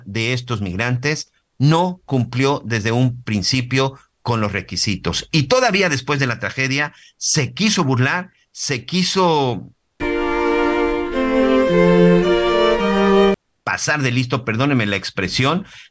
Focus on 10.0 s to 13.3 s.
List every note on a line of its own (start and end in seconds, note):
10.00 11.11 A#3
10.00 11.11 D4
10.00 11.37 F4
10.00 11.10 A#4
11.11 11.67 A3
11.11 11.66 C4
11.11 12.22 C5
11.39 11.67 G4
11.66 12.24 F3
11.66 12.79 F4
11.66 12.24 A4
12.22 12.51 A#3
12.22 13.34 A#4
12.22 12.78 D5
12.51 12.79 A3
12.79 13.34 G3
12.79 13.34 G4
12.79 13.34 D#5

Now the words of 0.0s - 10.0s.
de estos migrantes, no cumplió desde un principio con los requisitos. Y todavía después de la tragedia, se quiso burlar, se quiso